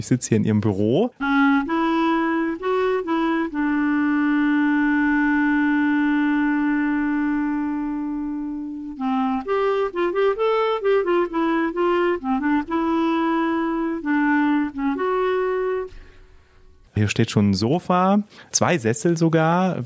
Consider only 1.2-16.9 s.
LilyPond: \new Staff \with { instrumentName = "clarinet" } { \time 4/4 \tempo 4 = 131 cis'4 e'2 fis'4 | e'4 d'2.~ | d'1~ | d'1~ |
d'4 c'4 g'4 f'8 g'8 | a'4 g'8 f'8 e'4 f'4 | c'8 d'8 e'2. | d'4. cis'8 fis'2 | }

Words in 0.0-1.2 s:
Ich sitze hier in ihrem Büro.